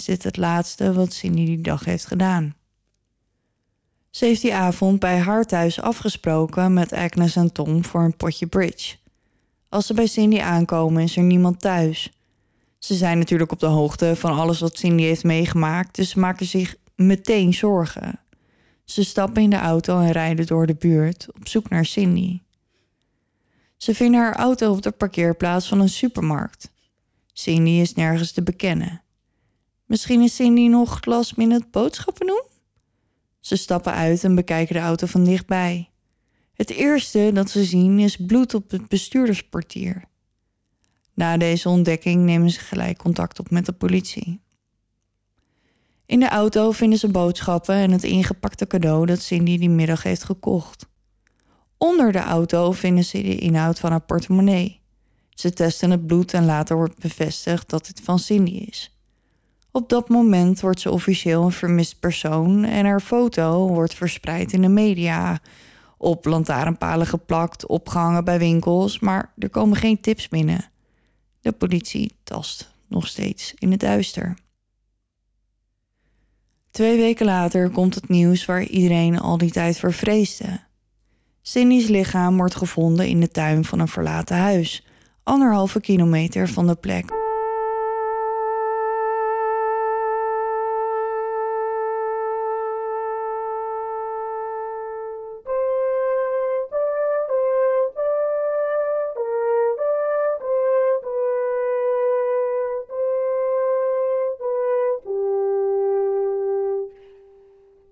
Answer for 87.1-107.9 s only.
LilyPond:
\new Staff \with { instrumentName = "horn" } { \time 4/4 \tempo 4 = 97 a'1~ | a'1~ | a'1~ | a'4. c''2 d''8~ |
d''8 c''4 d''2 ais'8~ | ais'8 d''4 c''4 b'4.~ | b'4. c''2~ c''8 | b'4 g'2. | }